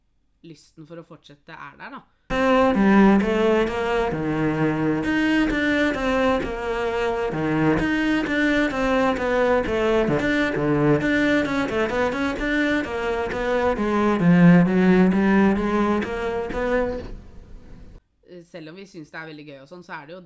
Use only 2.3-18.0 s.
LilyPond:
\new Staff \with { instrumentName = "cello" } { \time 4/4 \tempo 4 = 131 c'4 g4 a4 ais4 | dis2 dis'4 d'4 | c'4 ais2 dis4 | dis'4 d'4 c'4 b4 |
a4 d16 d'8. d4 d'4 | cis'8 a8 b8 cis'8 d'4 ais4 | b4 gis4 f4 fis4 | g4 gis4 ais4 b4 | }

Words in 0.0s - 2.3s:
lysten for å fortsette er der, da.